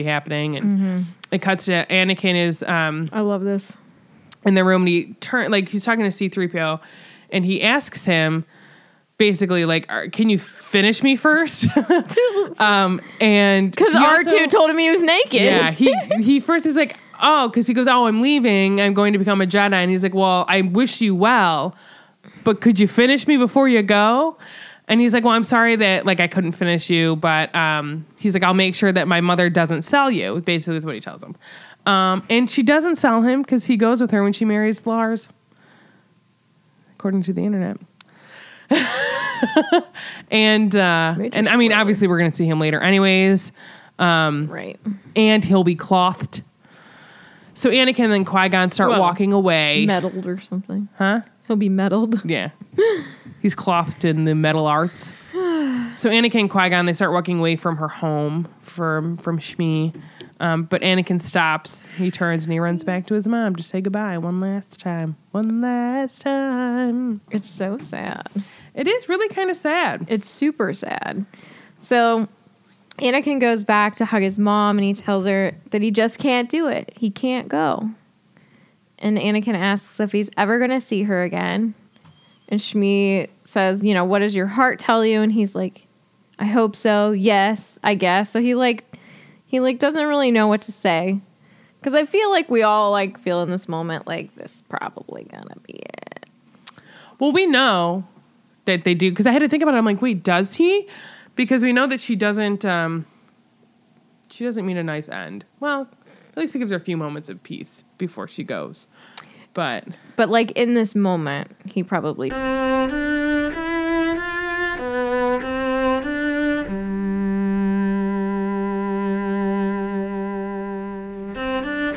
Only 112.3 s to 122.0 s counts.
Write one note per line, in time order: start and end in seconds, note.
112.30 112.89 C4
112.89 113.52 D4
113.53 114.16 E4
114.16 114.78 F4
114.78 115.40 B3
115.42 116.02 C4
116.02 116.65 D4
116.67 121.35 G3
121.35 121.63 C4
121.63 121.94 D4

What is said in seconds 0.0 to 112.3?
happening. And it cuts to Anakin is um, I love this. in the room and he turn like he's talking to C3PO and he asks him basically like can you finish me first? Um and Because R two told him he was naked. yeah he he first is like oh because he goes oh i'm leaving. I'm going to become a jedi. And he's like well i wish you well but could you finish me before you go? And he's like well i'm sorry that like i couldn't finish you but um he's like i'll make sure that my mother doesn't sell you basically is what he tells him. Um and she doesn't sell him because he goes with her when she marries lars according to the internet and uh and i mean obviously we're gonna see him later anyways Right. and he'll be clothed. So Anakin and Qui Gon start Well, walking away. Meddled or something. huh? He'll be meddled. Yeah. He's clothed in the metal arts. So Anakin and Qui Gon they start walking away from her home from from Shmi. Um, but Anakin stops. He turns and he runs back to his mom to say goodbye one last time. One last time. It's so sad. It is really kind of sad. It's super sad. So Anakin goes back to hug his mom and he tells her that he just can't do it. He can't go. And Anakin asks if he's ever going to see her again. And Shmi says, You know, what does your heart tell you? And he's like, I hope so. Yes, I guess. So he like, he like doesn't really know what to say. Cause I feel like we all like feel in this moment like this is probably gonna be it. Well, we know that they do because I had to think about it. I'm like, wait, does he? Because we know that she doesn't. Um, she doesn't mean a nice end. Well, at least it gives her a few moments of peace before she goes. But But like in this moment, he probably